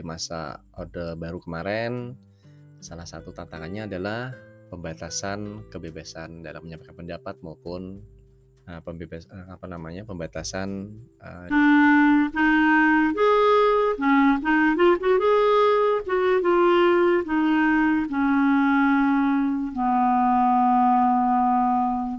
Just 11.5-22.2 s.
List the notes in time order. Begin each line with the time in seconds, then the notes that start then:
11.50 D4
12.33 D#4
13.14 G#4
13.97 C#4
14.41 D#4
14.75 F4
15.00 F#4
15.18 G#4
16.06 F#4
16.41 F4
17.24 D#4
18.09 C#4
19.72 B3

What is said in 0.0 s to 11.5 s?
masa Orde Baru kemarin salah satu tantangannya adalah pembatasan kebebasan dalam menyampaikan pendapat maupun uh, pembebas uh, apa namanya pembatasan uh,